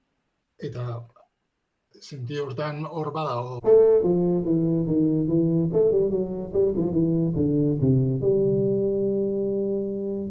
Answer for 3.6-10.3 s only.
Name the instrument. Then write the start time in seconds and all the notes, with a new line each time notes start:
tuba
3.64 A3
4.03 F3
4.44 E3
4.86 D#3
5.28 E3
5.73 A3
5.91 G3
6.10 F#3
6.53 G3
6.76 F3
6.92 E3
7.36 D3
7.80 C3
8.21 G3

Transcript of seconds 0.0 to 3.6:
Eta senti hortan hor bada,